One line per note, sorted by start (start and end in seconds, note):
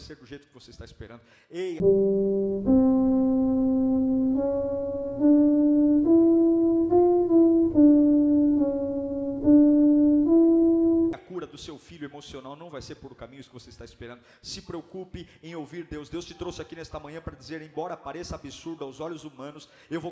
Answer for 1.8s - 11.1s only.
1.80 2.65 G3
2.66 4.35 C4
4.35 5.19 C#4
5.19 6.03 D4
6.04 6.89 E4
6.90 7.28 F4
7.28 7.70 E4
7.74 8.57 D4
8.57 9.41 C#4
9.44 10.26 D4
10.26 11.10 E4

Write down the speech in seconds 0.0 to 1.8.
ser do jeito que você está esperando. Ei,